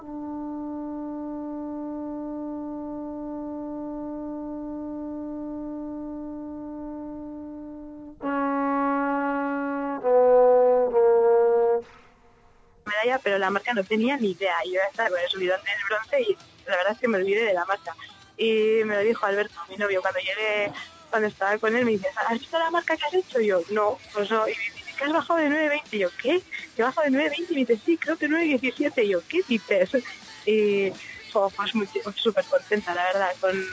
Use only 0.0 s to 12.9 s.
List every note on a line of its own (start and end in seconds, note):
0.00 8.18 D4
8.21 10.01 C#4
10.01 10.90 B3
10.90 11.81 A#3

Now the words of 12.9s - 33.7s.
medalla, pero la marca no tenía ni idea. Yo ya estaba con el subidón del bronce y la verdad es que me olvidé de la marca. Y me lo dijo Alberto, mi novio, cuando llegué, cuando estaba con él, me dice, ¿has visto la marca que has hecho? Y yo, no, pues no. Y me dice, ¿que has bajado de 9.20? Y yo, ¿qué? ¿Que he bajado de 9.20? Y me dice, sí, creo que 9.17. Y yo, ¿qué dices? Y pues, muy súper contenta, la verdad, con,